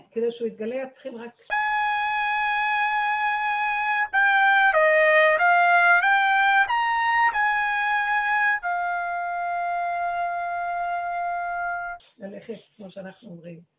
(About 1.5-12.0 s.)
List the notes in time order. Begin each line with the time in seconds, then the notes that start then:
1.50 G#5
4.12 G5
4.73 D#5
5.38 F5
6.02 G5
6.68 A#5
7.33 G#5
8.61 F5